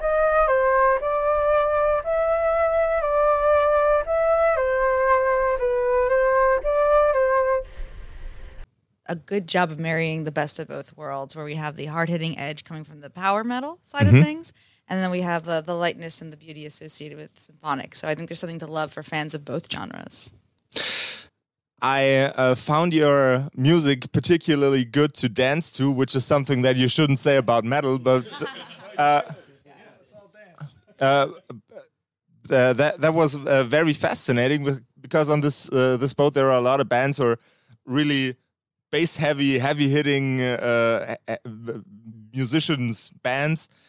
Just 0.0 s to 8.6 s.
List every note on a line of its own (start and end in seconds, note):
0.00 0.47 D#5
0.47 0.98 C5
1.00 2.02 D5
2.03 3.01 E5
3.01 4.03 D5
4.06 4.56 E5
4.56 5.57 C5
5.58 6.09 B4
6.09 6.60 C5
6.63 7.13 D5
7.13 7.63 C5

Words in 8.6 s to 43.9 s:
a good job of marrying the best of both worlds, where we have the hard hitting edge coming from the power metal side of things, and then we have the, the lightness and the beauty associated with symphonic. So I think there's something to love for fans of both genres. I uh, found your music particularly good to dance to, which is something that you shouldn't say about metal, but uh, uh, uh, that that was uh, very fascinating because on this uh, this boat there are a lot of bands are really bass heavy, heavy hitting musicians bands,